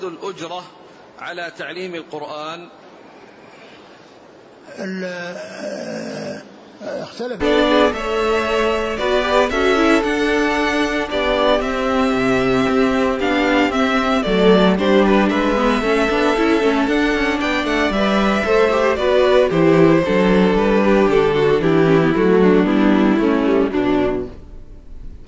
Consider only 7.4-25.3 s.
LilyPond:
<<
  \new Staff \with { instrumentName = "violin" } { \time 4/4 \tempo 4 = 114 d''4 e''2 d''4 | e''4 fis''2 d''4 | e''2. f''4 | e''4 d''4 c''8 b'8 e''4~ |
e''2 fis''4 g''8 fis''8 | e''2 d''4 c''4~ | c''4 b'4 a'4 g'4 | fis'4 e'2 d'4 | }
  \new Staff \with { instrumentName = "violin" } { \time 4/4 a'8 gis'8 cis''2 b'4 | a'2. g'4~ | g'1~ | g'4 a'4 g'4 b'4 |
a'2. d''4~ | d''4 c''4 b'4 g'4 | a'4. g'4 fis'8 e'4~ | e'8 d'4. cis'4 d'4 | }
  \new Staff \with { instrumentName = "viola" } { \time 4/4 d'4 a'2 fis'8 g'8 | fis'8 e'8 d'2. | c'2. d'4 | c'4 a4 d'4. b8 |
cis'8 d'8 e'8 cis'8 d'2 | b'4 a'8 g'8 fis'4 e'4 | d'2.~ d'8 cis'16 b16 | a4 b4 a8 g8 fis4 | }
  \new Staff \with { instrumentName = "cello" } { \time 4/4 b4 a2 b4 | cis'4 d'2 b4 | c'4 c4 c'4 b4 | c'4 fis4 g4 gis4 |
a8 b8 cis'8 a8 d'8 cis'8 b8 a8 | g4 a4 b4 e4 | fis4 g4 d4 e4 | fis4 g4 a4 b,4 | }
>>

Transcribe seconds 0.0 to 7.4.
الأجرة على تعليم القرآن اختلف